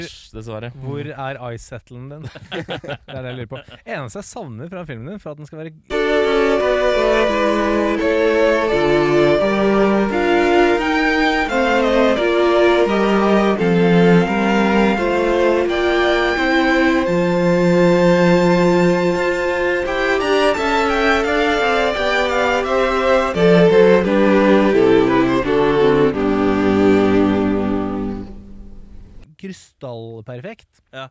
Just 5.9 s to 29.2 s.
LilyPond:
<<
  \new Staff \with { instrumentName = "violin" } { \time 4/4 \tempo 4 = 86 d''2. cis''4 | d''2 f''4 g''4 | f''8 dis''8 d''4 dis''4 f''4~ | f''2 g''2 |
a''1 | g''8 ais''8 a''8 g''8 f''4 g''8 f''8 | e''4 d''8 c''8 b'4 a'8 b'16 c''16 | a'4 g'2. | }
  \new Staff \with { instrumentName = "violin" } { \time 4/4 a'4 b'2 a'4~ | a'4 ais'2. | c''4 ais'2 a'4 | ais'4 c''4 d''4 c''4~ |
c''1~ | c''8 d''8 e''4 d''2 | c''4 a'4 g'2 | fis'4 d'2. | }
  \new Staff \with { instrumentName = "viola" } { \time 4/4 fis'2 e'2 | f'4 g'4 f'4 dis'4 | c'4 f'4 g'4 c'4~ | c'4 f'2 e'4 |
f'1 | g'4 a'2 g'4~ | g'4 a'4 d'4 e'4 | d'8 c'8 b2. | }
  \new Staff \with { instrumentName = "cello" } { \time 4/4 d'8 cis'8 b8 a8 gis4 a4 | d4 g4 d'4 dis'4 | a4 ais4 g4 f4 | g4 a4 ais4 c'4 |
f2. f'4 | e'8 d'8 cis'4 d'8 c'8 b4 | c'4 f8 fis8 g4 c4 | d4 g,2. | }
>>